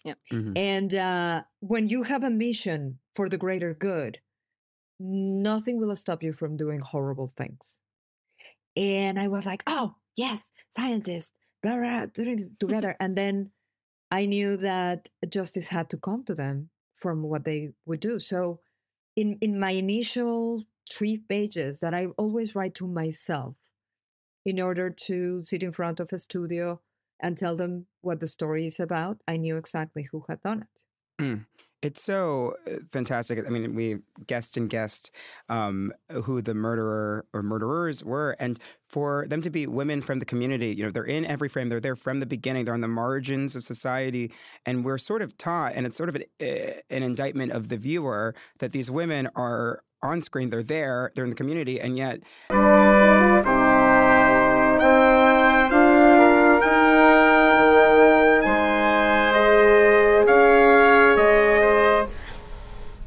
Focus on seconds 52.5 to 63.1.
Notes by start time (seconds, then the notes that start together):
52.50 G3 D4 B4 D5
53.01 D#4
53.19 F4
53.44 C3 D#4 G4 C5
54.79 C4 C5 G5
55.70 D4 F4 F5
56.17 A#4
56.61 D#4 G5
57.56 D#3
58.41 G#3 C5 G#5
59.33 G#4 D#5
60.26 C#4 C#5 F5
61.16 G#3 D#5
61.60 C5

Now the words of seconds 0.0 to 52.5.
Yep. Mhm. And uh, when you have a mission for the greater good, nothing will stop you from doing horrible things. And I was like, oh, yes, scientist, blah, blah, doing it together. and then I knew that justice had to come to them from what they would do. So in, in my initial three pages that I always write to myself in order to sit in front of a studio and tell them what the story is about, I knew exactly who had done it. It's so uh, fantastic. I mean, we guessed and guessed um, who the murderer or murderers were, and for them to be women from the community, you know, they're in every frame. They're there from the beginning. They're on the margins of society, and we're sort of taught, and it's sort of an, uh, an indictment of the viewer that these women are on screen. They're there. They're in the community, and yet